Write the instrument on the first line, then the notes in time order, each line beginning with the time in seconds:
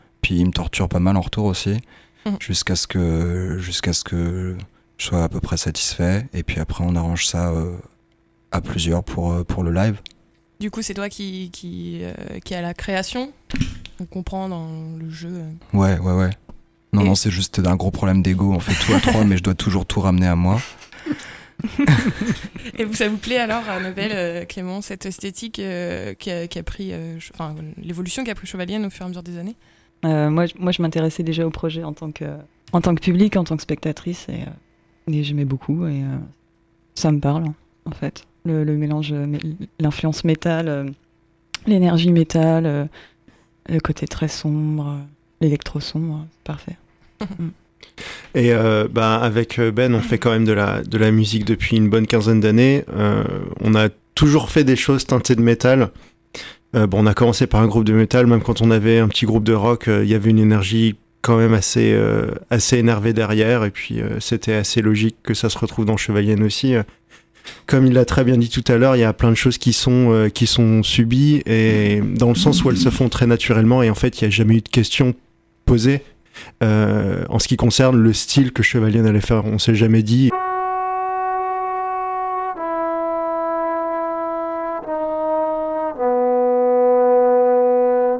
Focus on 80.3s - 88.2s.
trombone
80.30 F#4
82.55 E4
84.82 D#4
85.94 B3